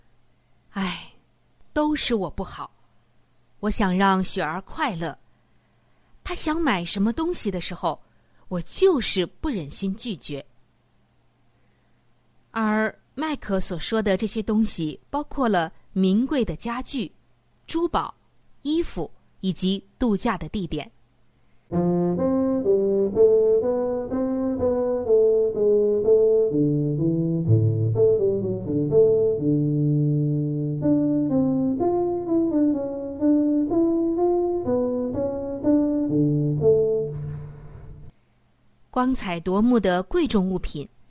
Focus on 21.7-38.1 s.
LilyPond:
\new Staff \with { instrumentName = "tuba" } { \time 4/4 \tempo 4 = 125 f4 c'4 g4 a4 | b4 c'4 b4 a4 | gis4 a4 d4 e4 | a,4 a8 g8 fis8 d8 a4 |
d2. d'4 | c'4 f'4 e'8 d'8 cis'4 | d'4 e'4 f'4 b4 | cis'4 d'4 d4 a4 | }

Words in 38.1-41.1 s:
光彩夺目的贵重物品